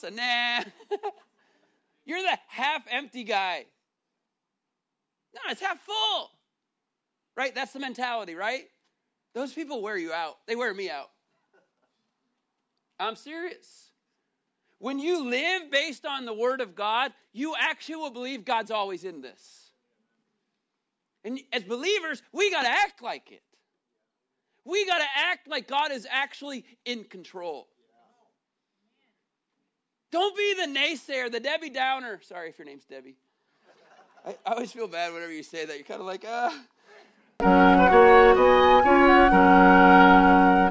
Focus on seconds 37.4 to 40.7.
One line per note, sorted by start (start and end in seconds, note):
37.40 37.90 F#3
37.40 37.86 C#4
37.40 37.76 A#4
37.40 38.36 F#5
37.78 37.90 B4
37.86 38.35 A#3
37.86 38.80 F#4
37.86 38.35 C#5
38.35 38.83 B3
38.35 38.82 D#5
38.35 39.05 G#5
38.84 39.31 C#4
38.84 39.29 F4
38.84 39.31 C#5
39.05 40.71 F#5
39.29 40.71 F#3
39.29 40.70 C#4
39.29 40.71 A#4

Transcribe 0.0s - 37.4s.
A nah. You're the half empty guy. No, it's half full. Right? That's the mentality, right? Those people wear you out. They wear me out. I'm serious. When you live based on the Word of God, you actually will believe God's always in this. And as believers, we got to act like it. We got to act like God is actually in control. Don't be the naysayer, the Debbie Downer. Sorry if your name's Debbie. I, I always feel bad whenever you say that. You're kind of like, ah.